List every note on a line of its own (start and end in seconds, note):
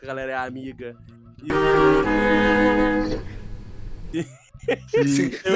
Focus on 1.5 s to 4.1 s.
1.50 2.03 D#3
1.50 1.77 D#4
1.50 2.06 G4
1.50 2.04 A#4
1.77 2.03 C#4
2.03 3.10 G#2
2.03 3.10 B3
2.03 3.13 D#4
2.03 3.11 G#4